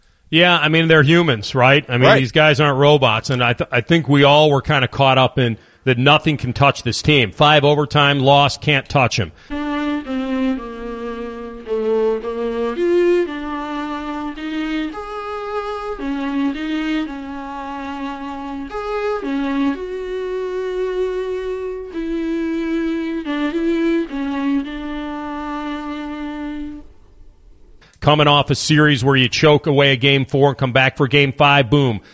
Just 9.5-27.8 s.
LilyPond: \new Staff \with { instrumentName = "viola" } { \time 4/4 \tempo 4 = 111 d'4 c'4 ais2 | a4 ais4 f'4 d'4~ | d'4 dis'4 gis'2 | cis'4 dis'4 cis'2~ |
cis'4 gis'4 cis'4 fis'4~ | fis'2. e'4~ | e'4. d'8 e'4 cis'4 | d'1 | }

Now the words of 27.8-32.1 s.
Coming off a series where you choke away a game four and come back for game five, boom.